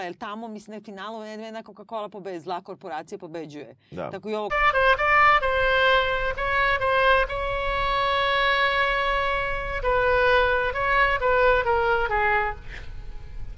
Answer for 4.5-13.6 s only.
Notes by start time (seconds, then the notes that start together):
4.50 D5
4.73 C5
4.97 D5
5.41 C5
6.36 C#5
6.80 C5
7.28 C#5
9.82 B4
10.73 C#5
11.20 B4
11.65 A#4
12.09 G#4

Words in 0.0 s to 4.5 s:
jer tamo mislim na finalu Mad Mena Coca-Cola pobeđuje, zla korporacija pobeđuje. Da. Tako i ovo